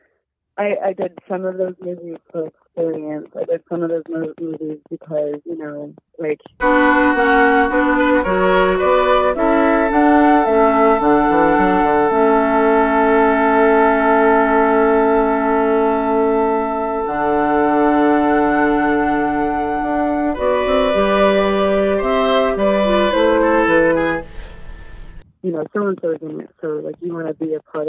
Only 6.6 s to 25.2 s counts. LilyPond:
<<
  \new Staff \with { instrumentName = "flute" } { \time 4/4 \tempo 4 = 109 b'4 fis''4 b'4 cis''4 | d''4 e''4 fis''4 e''4 | fis''2 e''2~ | e''1~ |
e''2. fis''4~ | fis''1~ | fis''4 d''2. | e''4 d''4 c''4 b'4 | }
  \new Staff \with { instrumentName = "oboe" } { \time 4/4 fis'2~ fis'8 b'16 fis'16 ais'4 | b'4 a'2.~ | a'1~ | a'1~ |
a'1~ | a'1~ | a'4 b'2. | c''4 b'4. a'4 gis'8 | }
  \new Staff \with { instrumentName = "clarinet" } { \time 4/4 d'4 cis'4 d'4 fis'4~ | fis'4 e'4 d'4 cis'4 | d'2 cis'2~ | cis'1~ |
cis'2. d'4~ | d'1~ | d'4 fis'4 g'2~ | g'4. f'8 e'2 | }
  \new Staff \with { instrumentName = "bassoon" } { \time 4/4 b4 ais4 b4 fis4 | b4 cis'4 d'4 a4 | d8 e8 fis8 d8 a2~ | a1~ |
a2. d4~ | d1 | d'4 b8 c'8 g2 | c'4 g4 a4 e4 | }
>>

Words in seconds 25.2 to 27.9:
you know, so and so's in it, so like you want to be a part